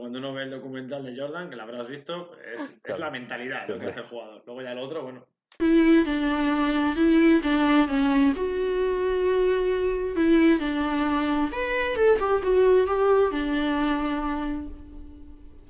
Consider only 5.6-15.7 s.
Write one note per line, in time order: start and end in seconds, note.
5.60 6.05 E4
6.05 6.96 D4
6.96 7.41 E4
7.43 7.87 D4
7.87 8.33 C#4
8.35 10.15 F#4
10.15 10.59 E4
10.59 11.50 D4
11.52 11.96 B4
11.96 12.18 A4
12.19 12.42 G4
12.42 12.87 F#4
12.87 13.31 G4
13.31 14.68 D4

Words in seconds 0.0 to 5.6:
Cuando uno ve el documental de Jordan, que lo habrás visto, es, la mentalidad lo que hace el jugador. Luego ya el otro, bueno,